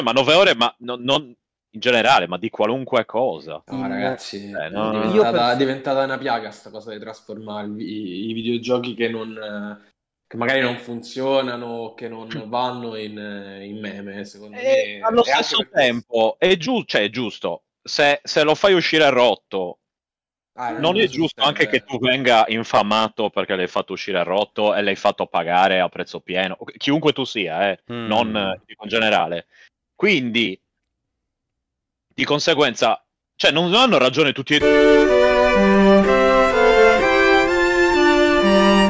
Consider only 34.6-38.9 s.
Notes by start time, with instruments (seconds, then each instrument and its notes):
34.60 cello D4, viola F#4, violin A4 D5
35.07 cello B3, violin B4
35.54 cello G3, viola G4
35.81 violin D5
36.04 cello C4, violin C5 E5
36.50 cello B3, viola A4, violin F5
36.74 cello A3
37.00 cello E4, viola G4, violin G5
37.47 cello F4, viola F4, violin A5
37.93 cello D4, violin D5
38.42 cello G3, violin A#5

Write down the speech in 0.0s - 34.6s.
ma nove ore, ma non, non in generale, ma di qualunque cosa. No, In- ragazzi, Eh, è no, diventata, io per- è diventata una piaga sta cosa di trasformare i, i videogiochi che non eh, che magari non funzionano, che non vanno in, eh, in meme, secondo me. E allo E anche stesso questo- tempo, è, giu- cioè, è giusto, se, se lo fai uscire rotto, Ah, non è giusto anche che tu venga infamato perché l'hai fatto uscire rotto e l'hai fatto pagare a prezzo pieno, chiunque tu sia, eh, Mm. non eh, in generale. Quindi, di conseguenza, cioè non hanno ragione tutti e